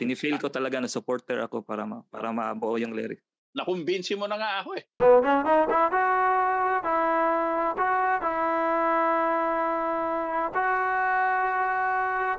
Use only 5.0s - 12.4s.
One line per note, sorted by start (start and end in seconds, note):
5.00 5.22 B3
5.22 5.45 C#4
5.45 5.68 D#4
5.69 5.91 E4
5.91 6.83 F#4
6.83 7.76 E4
7.77 8.21 F#4
8.21 10.52 E4
10.54 12.38 F#4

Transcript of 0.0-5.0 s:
fini-feel ko talaga na supporter ako para ma, para mabuo yung lyric. Nakumbinsi mo na nga ako eh.